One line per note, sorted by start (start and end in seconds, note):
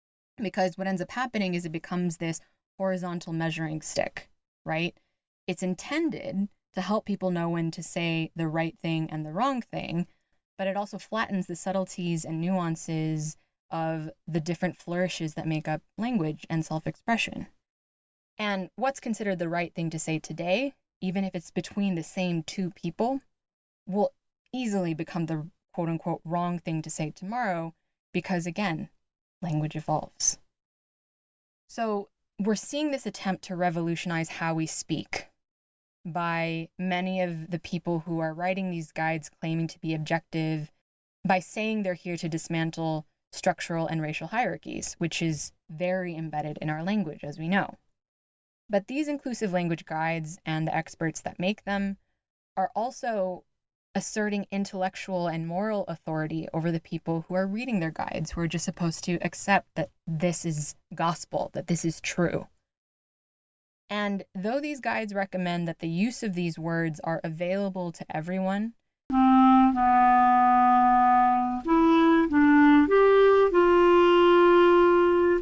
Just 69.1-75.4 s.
69.10 69.73 C4
69.73 71.62 B3
71.65 72.28 E4
72.28 72.88 D4
72.88 73.51 G4
73.51 75.40 F4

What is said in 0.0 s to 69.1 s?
Because what ends up happening is it becomes this horizontal measuring stick, right? It's intended to help people know when to say the right thing and the wrong thing, but it also flattens the subtleties and nuances of the different flourishes that make up language and self expression. And what's considered the right thing to say today, even if it's between the same two people, will easily become the quote unquote wrong thing to say tomorrow because, again, language evolves. So, we're seeing this attempt to revolutionize how we speak by many of the people who are writing these guides claiming to be objective by saying they're here to dismantle structural and racial hierarchies, which is very embedded in our language, as we know. But these inclusive language guides and the experts that make them are also asserting intellectual and moral authority over the people who are reading their guides, who are just supposed to accept that this is gospel, that this is true. And though these guides recommend that the use of these words are available to everyone,